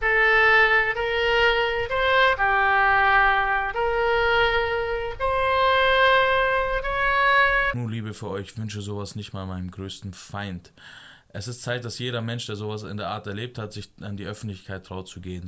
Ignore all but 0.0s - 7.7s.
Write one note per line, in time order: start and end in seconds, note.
0.01 0.95 A4
0.95 1.89 A#4
1.89 2.36 C5
2.37 3.74 G4
3.74 5.14 A#4
5.19 6.82 C5
6.82 7.74 C#5